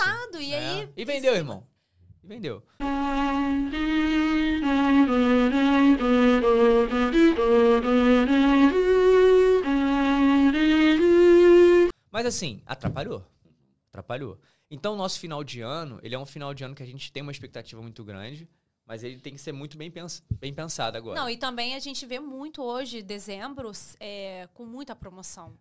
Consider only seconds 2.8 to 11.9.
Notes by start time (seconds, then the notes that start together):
2.80 C#4
3.72 D#4
4.62 C#4
5.07 B3
5.50 C#4
5.99 B3
6.41 A#3
6.90 B3
7.12 E4
7.36 A#3
7.82 B3
8.26 C#4
8.70 F#4
9.63 C#4
10.53 D#4
10.98 F4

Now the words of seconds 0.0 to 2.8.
lançado, e aí... É. E vendeu, irmão. E vendeu.